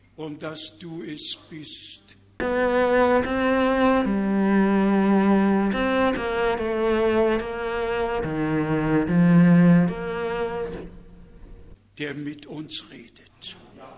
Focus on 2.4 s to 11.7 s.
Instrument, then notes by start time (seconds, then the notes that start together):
cello
2.40 B3
3.24 C4
4.05 G3
5.72 C4
6.16 A#3
6.58 A3
7.39 A#3
8.23 D#3
9.08 F3
9.88 A#3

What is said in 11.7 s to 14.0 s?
der mit uns redet.